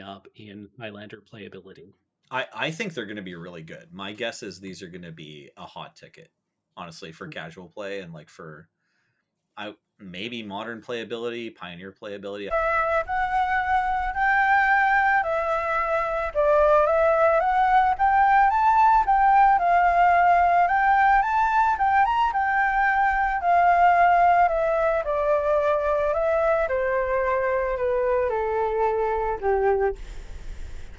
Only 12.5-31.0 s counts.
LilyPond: \new Staff \with { instrumentName = "flute" } { \time 4/4 \tempo 4 = 110 e''4 fis''2 g''4~ | g''4 e''2 d''4 | e''4 fis''4 g''4 a''4 | g''4 f''2 g''4 |
a''4 g''8 ais''8 g''2 | f''2 e''4 d''4~ | d''4 e''4 c''2 | b'4 a'2 g'4 | }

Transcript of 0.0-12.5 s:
up in Highlander playability. I, I think they're going to be really good. My guess is these are going to be a hot ticket, honestly, for hmm. casual play and like for I maybe modern playability, pioneer playability.